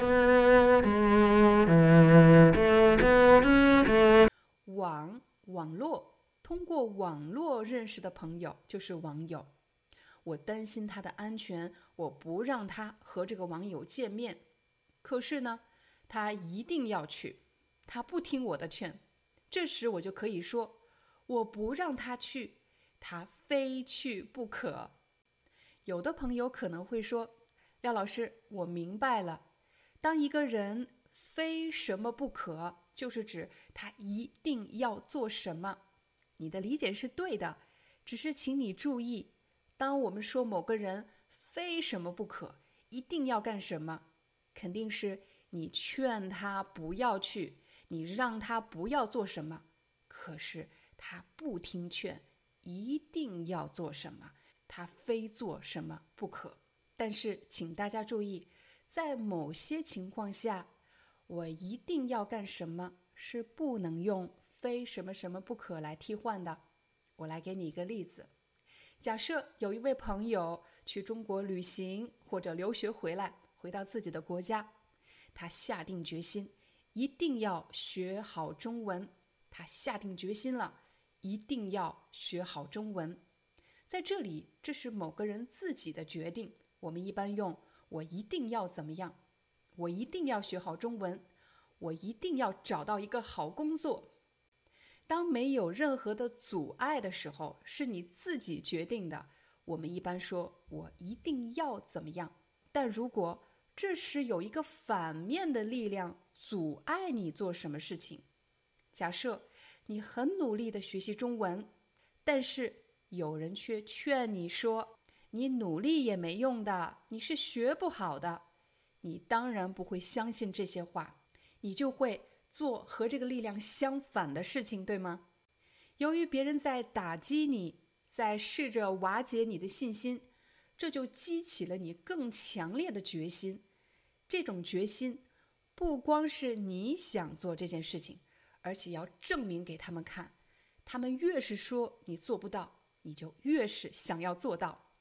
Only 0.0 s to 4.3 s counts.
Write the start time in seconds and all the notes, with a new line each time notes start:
0.00 B3
0.83 G#3
1.67 E3
2.55 A3
3.01 B3
3.42 C#4
3.86 A3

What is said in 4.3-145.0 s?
网网络，通过网络认识的朋友就是网友。我担心他的安全，我不让他和这个网友见面。可是呢，他一定要去，他不听我的劝。这时我就可以说，我不让他去，他非去不可。有的朋友可能会说，廖老师，我明白了。当一个人。非什么不可，就是指他一定要做什么。你的理解是对的，只是请你注意，当我们说某个人非什么不可，一定要干什么，肯定是你劝他不要去，你让他不要做什么，可是他不听劝，一定要做什么，他非做什么不可。但是，请大家注意，在某些情况下。我一定要干什么？是不能用非什么什么不可来替换的。我来给你一个例子：假设有一位朋友去中国旅行或者留学回来，回到自己的国家，他下定决心一定要学好中文。他下定决心了，一定要学好中文。在这里，这是某个人自己的决定。我们一般用“我一定要怎么样”。我一定要学好中文，我一定要找到一个好工作。当没有任何的阻碍的时候，是你自己决定的。我们一般说“我一定要怎么样”，但如果这时有一个反面的力量阻碍你做什么事情，假设你很努力的学习中文，但是有人却劝你说：“你努力也没用的，你是学不好的。你当然不会相信这些话，你就会做和这个力量相反的事情，对吗？由于别人在打击你，在试着瓦解你的信心，这就激起了你更强烈的决心。这种决心不光是你想做这件事情，而且要证明给他们看。他们越是说你做不到，你就越是想要做到。